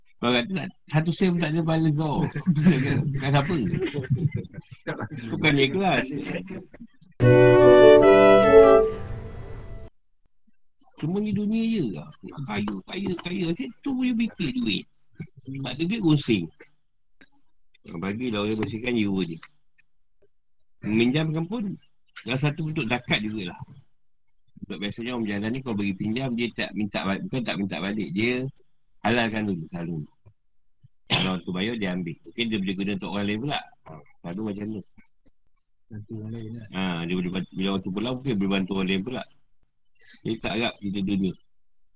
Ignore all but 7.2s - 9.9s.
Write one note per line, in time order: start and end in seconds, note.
7.20 7.61 B2
7.20 8.42 D4
7.20 8.02 F#4
7.20 7.58 B4
7.58 7.80 B3
7.58 7.99 D5
7.80 8.01 A3
8.00 8.42 G3
8.00 8.43 B4
8.00 8.82 E5
8.42 8.88 A3
8.42 8.83 C#4
8.42 8.63 A4
8.63 8.83 G4